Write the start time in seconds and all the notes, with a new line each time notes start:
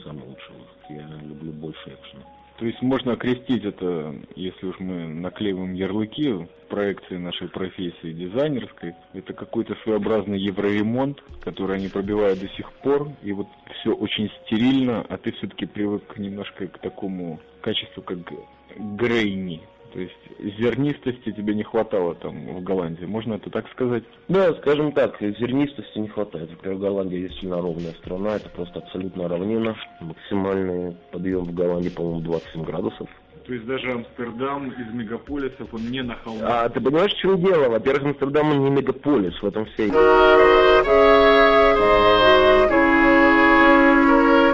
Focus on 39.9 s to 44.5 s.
39.90 D#3 F#4 A#4 D#5
40.38 C5
40.83 C#3 G#4 C#5 E5
41.74 G#2 C5 D#5
42.21 F#4
42.68 C#3 E4 G#4 C#5
43.60 C#4
44.07 A#4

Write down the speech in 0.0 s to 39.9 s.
самый лучший выход. Я люблю больше экшена. То есть можно окрестить это, если уж мы наклеиваем ярлыки в проекции нашей профессии дизайнерской, это какой-то своеобразный евроремонт, который они пробивают до сих пор, и вот все очень стерильно, а ты все-таки привык немножко к такому качеству, как грейни, то есть зернистости тебе не хватало там в Голландии, можно это так сказать? Да, скажем так, зернистости не хватает. Например, Голландия действительно ровная страна, это просто абсолютно равнина. Максимальный подъем в Голландии, по-моему, 27 градусов. То есть даже Амстердам из мегаполисов, он не на холме. А ты понимаешь, в чем дело? Во-первых, Амстердам он не мегаполис. В этом вся